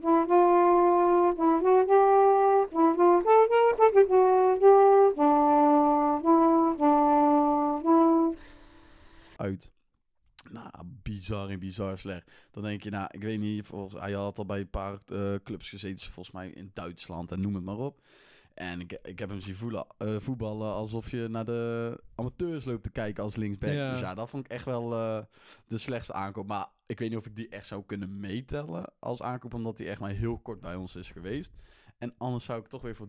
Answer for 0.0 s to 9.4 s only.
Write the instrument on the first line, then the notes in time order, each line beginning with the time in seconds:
saxophone
0.00 E4
0.25 F4
1.35 E4
1.61 F#4
1.85 G4
2.71 E4
2.95 F4
3.24 A4
3.47 A#4
3.78 A4
3.91 G4
4.06 F#4
4.58 G4
5.13 D4
6.21 E4
6.75 D4
7.81 E4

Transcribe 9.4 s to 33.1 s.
uit. Nou, bizar en bizar slecht. Dan denk je, nou, ik weet niet, volgens, hij had al bij een paar eh, clubs gezeten, volgens mij in Duitsland en noem het maar op. En ik, ik heb hem zien voelen, eh, voetballen alsof je naar de amateurs loopt te kijken als linksback. Ja. Dus ja, dat vond ik echt wel eh, de slechtste aankoop. Maar ik weet niet of ik die echt zou kunnen meetellen als aankoop, omdat hij echt maar heel kort bij ons is geweest. En anders zou ik toch weer voor